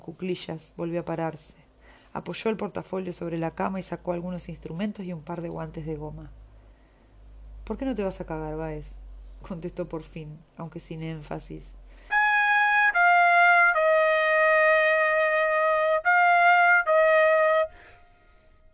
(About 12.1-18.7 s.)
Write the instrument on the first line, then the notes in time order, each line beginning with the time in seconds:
trumpet
12.10 G#5
12.94 F5
13.74 D#5
16.04 F5
16.85 D#5